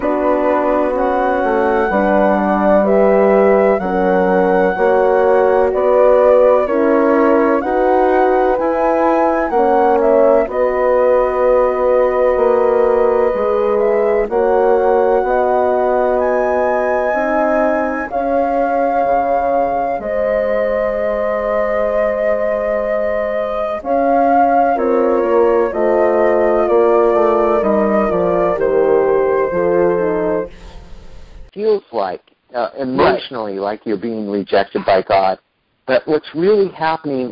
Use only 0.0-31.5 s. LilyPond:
<<
  \new Staff \with { instrumentName = "flute" } { \time 4/4 \tempo 4 = 63 b'4 fis''2 e''4 | fis''2 d''4 cis''4 | fis''4 gis''4 fis''8 e''8 dis''4~ | dis''2~ dis''8 e''8 fis''4~ |
fis''4 gis''2 f''4~ | f''4 dis''2.~ | dis''4 f''4 cis''4 dis''4 | d''4 dis''8 d''8 c''2 | }
  \new Staff \with { instrumentName = "horn" } { \time 4/4 fis'2 b'8 d''8 b'4 | ais'4 cis''4 b'4 ais'4 | b'2 cis''4 b'4~ | b'2. cis''4 |
dis''2. cis''4~ | cis''4 c''2.~ | c''4 cis''4 f'4 c''4 | ais'2. a'4 | }
  \new Staff \with { instrumentName = "horn" } { \time 4/4 d'4 cis'4 d'4 g'4 | cis'4 fis'2 e'4 | fis'4 e'4 cis'4 fis'4~ | fis'2 gis'4 fis'4~ |
fis'2 dis'4 gis'4~ | gis'1~ | gis'2 ais'4 f'4~ | f'4 dis'8 f'8 g'4 f'8 dis'8 | }
  \new Staff \with { instrumentName = "bassoon" } { \time 4/4 b4. a8 g2 | fis4 ais4 b4 cis'4 | dis'4 e'4 ais4 b4~ | b4 ais4 gis4 ais4 |
b2 c'4 cis'4 | cis4 gis2.~ | gis4 cis'4 c'8 ais8 a4 | ais8 a8 g8 f8 dis4 f4 | }
>>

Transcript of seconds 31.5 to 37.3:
feels like uh, emotionally like you're being rejected by God. But what's really happening